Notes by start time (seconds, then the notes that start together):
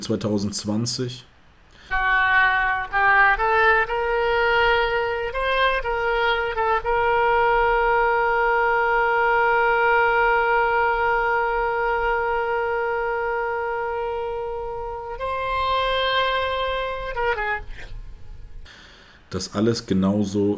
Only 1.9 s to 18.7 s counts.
1.90 F#4
2.91 G4
3.37 A4
3.87 A#4
5.33 C5
5.83 A#4
6.55 A4
6.84 A#4
15.19 C5
17.15 A#4
17.36 G#4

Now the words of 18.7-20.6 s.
dass alles genauso